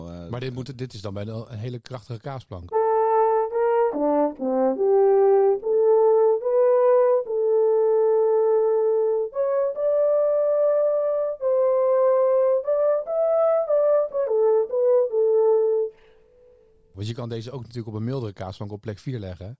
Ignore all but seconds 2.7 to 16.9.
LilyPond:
\new Staff \with { instrumentName = "horn" } { \time 4/4 \tempo 4 = 145 a'2 ais'4 d'4 | c'4 g'2 a'4~ | a'4 b'2 a'4~ | a'1 |
cis''4 d''2.~ | d''4 c''2. | d''4 e''4. d''4 cis''8 | a'4 b'4 a'2 | }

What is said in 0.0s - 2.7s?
eh, Maar dit, moet, dit is dan bij een, een hele krachtige kaasplank.